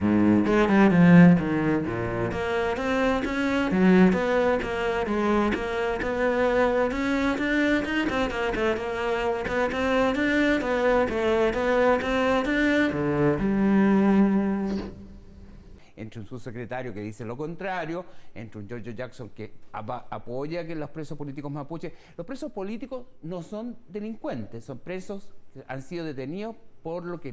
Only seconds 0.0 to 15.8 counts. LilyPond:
\new Staff \with { instrumentName = "cello" } { \time 4/4 \tempo 4 = 130 gis,4 gis8 g8 f4 dis4 | ais,4 ais4 c'4 cis'4 | fis4 b4 ais4 gis4 | ais4 b2 cis'4 |
d'4 dis'8 c'8 ais8 a8 ais4~ | ais8 b8 c'4 d'4 b4 | a4 b4 c'4 d'4 | d4 g2. | }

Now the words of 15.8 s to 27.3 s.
entre un subsecretario que dice lo contrario, entre un Giorgio Jackson que apoya que los presos políticos mapuche. Los presos políticos no son delincuentes, son presos que han sido detenidos por lo que